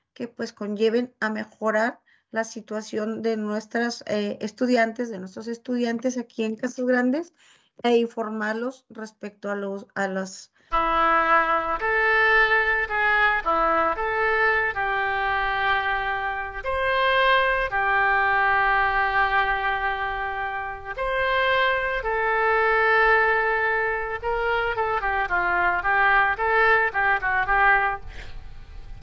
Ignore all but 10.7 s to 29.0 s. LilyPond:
\new Staff \with { instrumentName = "oboe" } { \time 4/4 \tempo 4 = 111 e'2 a'2 | gis'4 e'4 a'4. g'8~ | g'2. c''4~ | c''4 g'2.~ |
g'2. c''4~ | c''4 a'2.~ | a'4 ais'4 a'8 g'8 f'4 | g'4 a'4 g'8 fis'8 g'4 | }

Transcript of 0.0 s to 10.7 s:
que pues conlleven a mejorar la situación de nuestras eh, estudiantes, de nuestros estudiantes aquí en Casas Grandes e informarlos respecto a, los, a, las,